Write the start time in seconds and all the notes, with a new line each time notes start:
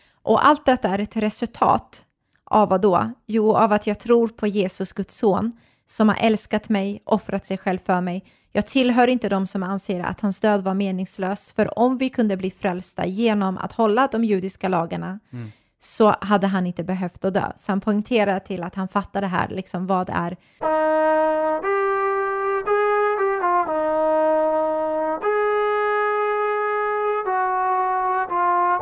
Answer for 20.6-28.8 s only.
20.62 D#4
21.62 G4
22.66 G#4
23.17 G4
23.41 F4
23.67 D#4
25.22 G#4
27.25 F#4
28.29 F4